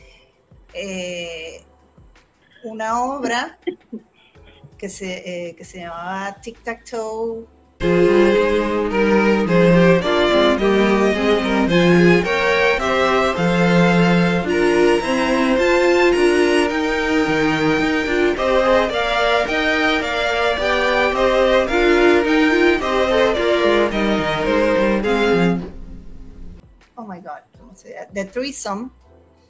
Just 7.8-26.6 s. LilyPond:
<<
  \new Staff \with { instrumentName = "violin" } { \time 4/4 \tempo 4 = 108 c''2 ais'4 c''4 | d''4 dis''2 gis''4 | g''4 e''4 f''2 | ais''2 a''4 ais''4 |
g''2. dis''4 | f''4 g''4 f''4 g''4 | dis''4 f''4 g''4 dis''4 | d''4 dis''4 c''4 f''4 | }
  \new Staff \with { instrumentName = "violin" } { \time 4/4 gis'2 ais'4 gis'8 g'8 | f'4 g'4 gis'8 ais'8 c''8 gis'8 | cis''4 c''2. | ais'4 c''2 ais'4~ |
ais'2. c''4 | d''4 dis''4 d''2 | c''4 ais'2 c''4 | f'4 ais'2 gis'4 | }
  \new Staff \with { instrumentName = "viola" } { \time 4/4 f'4 dis'2. | d'8 c'8 ais4 c'4 f'4 | ais'4 g'4 a'2 | f'4 c'4 f'2 |
dis'2~ dis'8 f'8 g'8 gis'8 | ais'2. g'4~ | g'4 f'4 dis'8 f'8 g'8 a'8 | ais'4 dis'2 c'4 | }
  \new Staff \with { instrumentName = "cello" } { \time 4/4 f8 g8 gis4 g4 f4 | ais8 gis8 g4 gis8 g8 f4 | ais4 c'4 f2 | d'4 e'4 f'4 d'4 |
dis'4 dis4 dis'8 d'8 c'4 | ais4 dis'4 ais4 b4 | c'4 d'4 dis'4 c'4 | ais8 gis8 g8 dis8 gis8 g8 gis8 f8 | }
>>